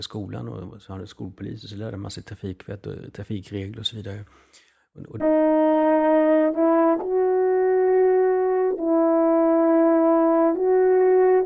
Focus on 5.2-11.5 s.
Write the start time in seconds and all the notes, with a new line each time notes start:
5.20 D#4
6.54 E4
7.00 F#4
8.77 E4
10.55 F#4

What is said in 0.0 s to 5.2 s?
skolan och så hade skolpolis och så lärde man sig trafikvett och trafikregler och så vidare. Och